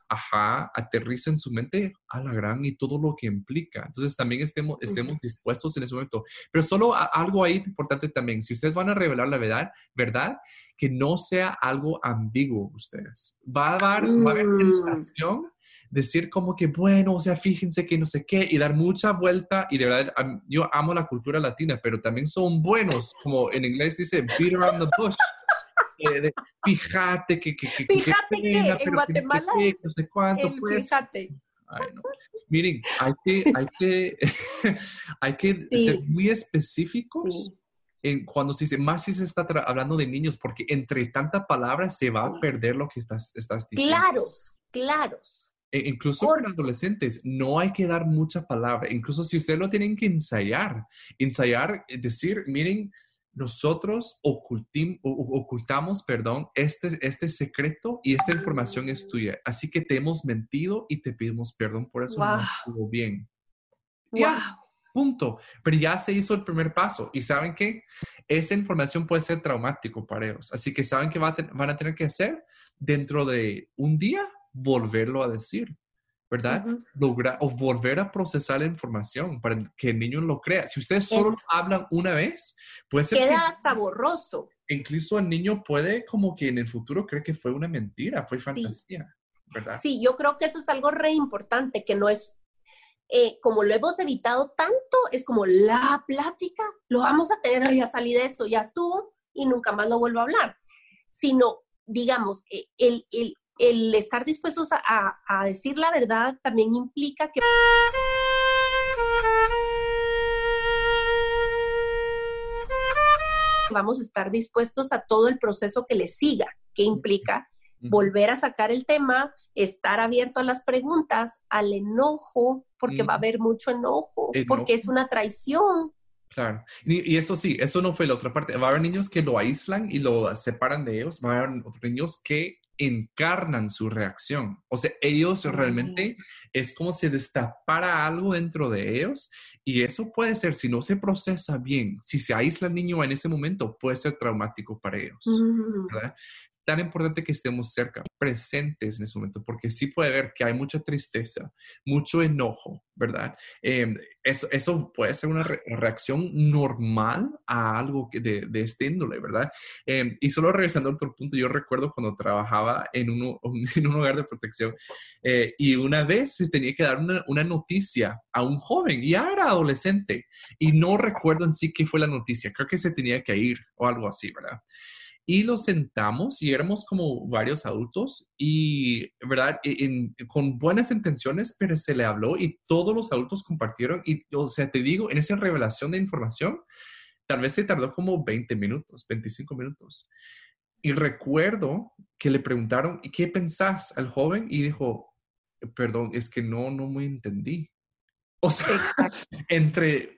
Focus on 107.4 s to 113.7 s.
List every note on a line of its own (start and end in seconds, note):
107.40 107.90 A#4
107.93 108.96 C5
108.96 109.22 A#4
109.22 109.48 A4
109.48 112.64 A#4
112.69 112.94 C5
112.94 113.18 D5
113.18 113.70 D#5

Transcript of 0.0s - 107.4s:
ajá, aterriza en su mente a la gran y todo lo que implica. Entonces también estemos, estemos dispuestos en ese momento. Pero solo algo ahí importante también, si ustedes van a revelar la verdad, verdad, que no sea algo ambiguo ustedes. Va a dar, va a haber mm decir como que, bueno, o sea, fíjense que no sé qué, y dar mucha vuelta, y de verdad, yo amo la cultura latina, pero también son buenos, como en inglés dice, beat around the bush. Eh, fíjate que, que, que, fíjate que, en Guatemala no sé cuánto, pues. Fíjate. Miren, hay que, hay que, hay que ser muy específicos en cuando se dice, más si se está hablando de niños, porque entre tanta palabra se va a perder lo que estás, estás diciendo. Claros, claros. E incluso con adolescentes, no hay que dar mucha palabra. Incluso si ustedes lo tienen que ensayar, ensayar, decir, miren, nosotros ocultamos, perdón, este, este secreto y esta información es tuya. Así que te hemos mentido y te pedimos perdón por eso. No estuvo bien. Ya, punto. Pero ya se hizo el primer paso. ¿Y saben qué? Esa información puede ser traumático para ellos. Así que ¿saben qué van a tener que hacer? Dentro de un día, volverlo a decir, ¿verdad? Lograr o volver a procesar la información para que el niño lo crea. Si ustedes solo hablan una vez, puede ser Queda hasta borroso. Incluso el niño puede como que en el futuro cree que fue una mentira, fue fantasía, ¿verdad? Sí, yo creo que eso es algo re importante, que no es eh, como lo hemos evitado tanto, es como la plática, lo vamos a tener, ya salí de eso, ya estuvo y nunca más lo vuelvo a hablar. Sino, digamos, eh, el, el, el estar dispuestos a, decir la verdad también implica que